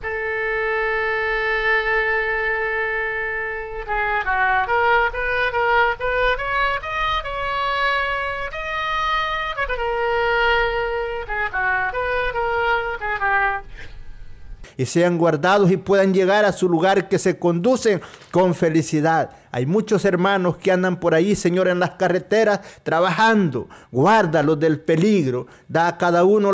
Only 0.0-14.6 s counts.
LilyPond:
\new Staff \with { instrumentName = "oboe" } { \time 4/4 \tempo 4 = 141 a'1~ | a'1~ | a'4 gis'4 fis'4 ais'4 | b'4 ais'4 b'4 cis''4 |
dis''4 cis''2. | dis''2~ dis''8 cis''16 b'16 ais'4~ | ais'2~ ais'8 gis'8 fis'4 | b'4 ais'4. gis'8 g'4 | }